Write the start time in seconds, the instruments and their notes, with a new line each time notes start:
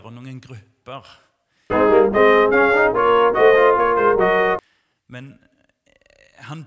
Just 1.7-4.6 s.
1.70 tuba G#3, trombone C4, horn D#4, trumpet G#4
1.89 tuba G3, trombone A#3
2.12 tuba G#3, trombone C4, horn G#4, trumpet D#5
2.50 tuba C#4, trombone C#4, trumpet F5
2.74 trombone D#4
2.92 tuba A#3, trombone F4, horn A#4, trumpet C#5
3.34 tuba A3, trombone F#4, horn C5, trumpet D#5
3.55 trombone F4
3.76 tuba A#3, horn A#4, trumpet C#5
3.96 tuba G#3, trumpet C5
4.15 tuba F#3, trombone F#4, trumpet D#5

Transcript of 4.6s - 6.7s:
Men han